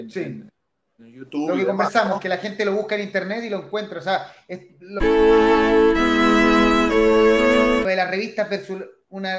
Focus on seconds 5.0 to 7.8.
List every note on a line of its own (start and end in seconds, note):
5.00 5.95 A3
5.00 5.94 C#4
5.00 7.85 E4
5.00 5.94 A4
5.94 6.91 G#3
5.94 6.90 B3
5.94 6.89 E5
6.89 7.36 A3
6.89 7.85 A3
6.89 7.85 C#5
7.36 7.84 B3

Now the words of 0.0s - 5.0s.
en, YouTube. Lo que conversamos, que la gente lo busca en internet y lo encuentra. O sea, es lo